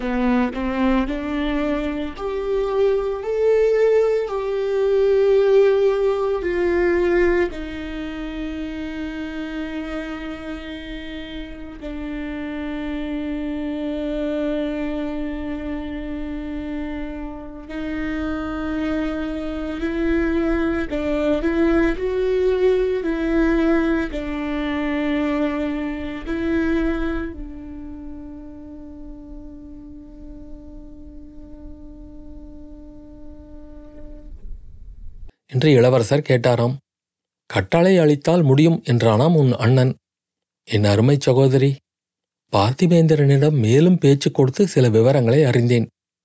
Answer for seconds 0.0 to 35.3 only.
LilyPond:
\new Staff \with { instrumentName = "viola" } { \time 4/4 \tempo 4 = 56 b8 c'8 d'4 g'4 a'4 | g'2 f'4 dis'4~ | dis'2. d'4~ | d'1~ |
d'8 dis'2 e'4 d'8 | e'8 fis'4 e'4 d'4.~ | d'8 e'4 d'2~ d'8~ | d'1 | }